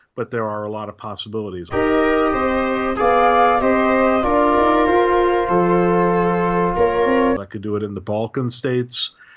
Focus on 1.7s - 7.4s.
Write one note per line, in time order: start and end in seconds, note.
1.70 2.33 D#4
1.70 2.96 G4
1.70 2.33 A#4
1.70 2.96 D#5
2.33 2.96 C4
2.33 2.96 C5
2.96 3.60 B3
2.96 3.59 G#4
2.96 3.61 D5
2.96 3.60 F5
3.59 4.24 C4
3.59 4.21 G4
3.59 4.24 C5
3.59 4.23 D#5
4.21 4.56 D4
4.21 7.37 F4
4.21 5.48 A#4
4.21 4.86 D5
4.56 4.87 D#4
4.86 5.48 F4
4.86 6.75 C5
5.48 6.75 F3
5.48 6.75 A4
6.75 7.05 A#3
6.75 7.37 A#4
6.75 7.37 C#5
7.05 7.37 C4